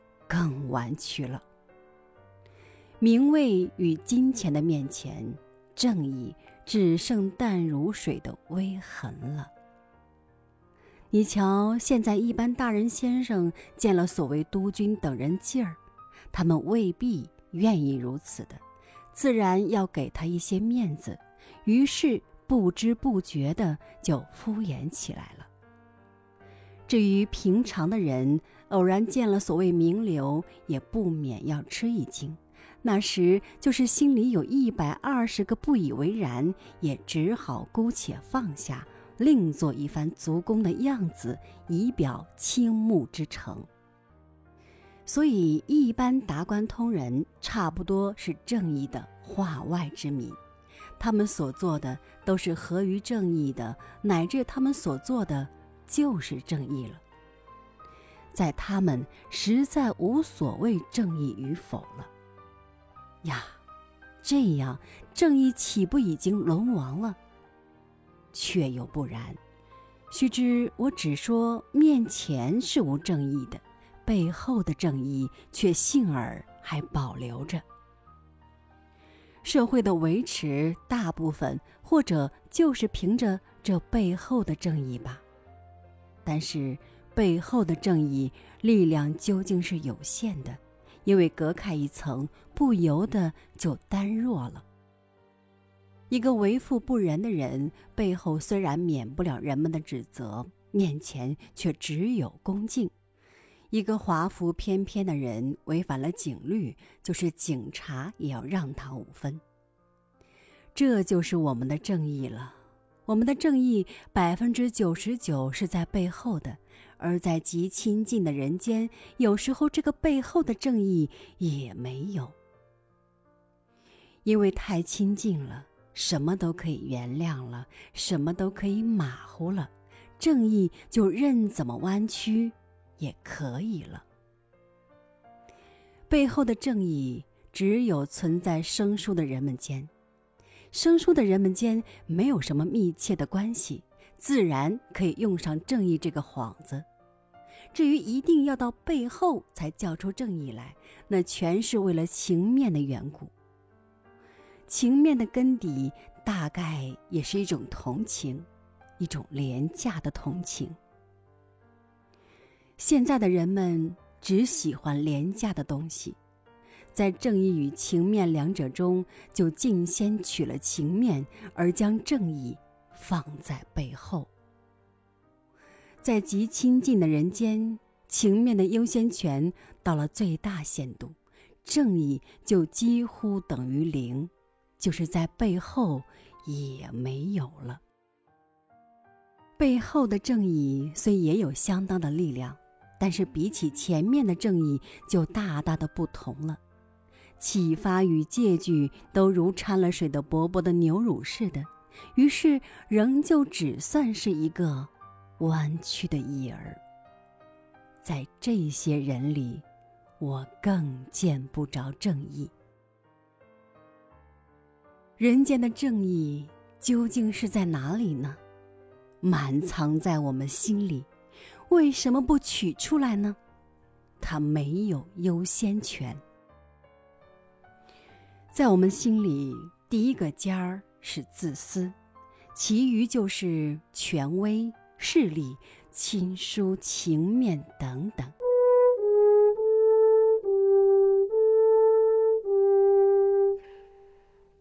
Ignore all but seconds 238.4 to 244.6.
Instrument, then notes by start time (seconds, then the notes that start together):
horn
238.40 B4
238.97 G#4
239.55 A4
240.43 G4
241.29 A4
242.44 G4